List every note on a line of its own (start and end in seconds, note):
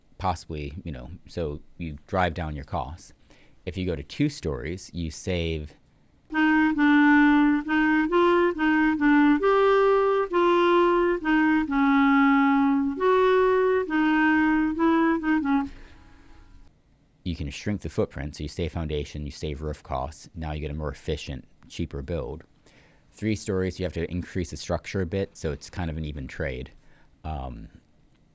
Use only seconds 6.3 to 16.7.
6.30 6.74 D#4
6.74 7.63 D4
7.65 8.08 D#4
8.08 8.53 F4
8.55 8.96 D#4
8.96 9.39 D4
9.39 10.28 G4
10.30 11.19 F4
11.21 11.65 D#4
11.67 12.97 C#4
12.97 13.86 F#4
13.86 14.74 D#4
14.74 15.19 E4
15.19 15.40 D#4
15.40 15.62 C#4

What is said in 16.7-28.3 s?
you can shrink the footprint. So you save foundation, you save roof costs. Now you get a more efficient, cheaper build. Three stories, you have to increase the structure a bit. So it's kind of an even trade. Um,